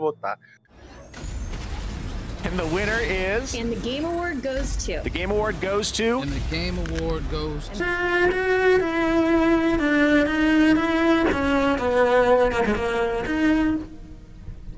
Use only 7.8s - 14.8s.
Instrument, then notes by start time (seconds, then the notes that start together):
cello
7.80 F4
8.31 F#4
8.80 E4
9.79 D4
10.26 D#4
10.75 E4
11.32 C#4
11.78 B3
12.52 A#3
12.65 G#3
12.75 A#3
13.26 D#4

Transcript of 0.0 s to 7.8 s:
votar. And the winner is. And the Game Award goes to. The Game Award goes to. And the Game Award goes And to.